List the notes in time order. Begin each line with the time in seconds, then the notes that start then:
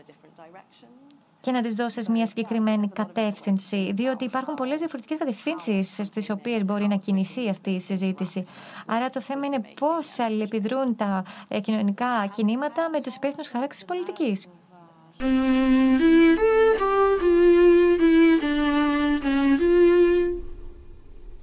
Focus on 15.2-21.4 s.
15.20 C4
15.99 E4
16.37 A4
16.79 G4
17.20 F4
17.99 E4
18.40 D4
19.22 C#4
19.58 F4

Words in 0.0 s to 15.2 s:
και να τις δώσεις μια συγκεκριμένη κατεύθυνση, διότι υπάρχουν πολλές διαφορετικές κατευθύνσεις στις οποίες μπορεί να κινηθεί αυτή η συζήτηση. Άρα το θέμα είναι πώς αλληλεπιδρούν τα ε, κοινωνικά κινήματα με τους υπεύθυνους χαράξης πολιτικής.